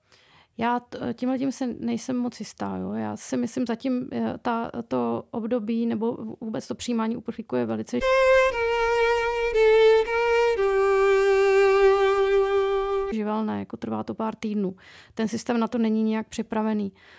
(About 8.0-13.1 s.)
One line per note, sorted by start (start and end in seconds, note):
8.00 8.51 C5
8.51 9.53 A#4
9.53 10.04 A4
10.05 10.56 A#4
10.56 13.12 G4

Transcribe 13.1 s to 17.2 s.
živelné, jako trvá to pár týdnů. Ten systém na to není nějak připravený.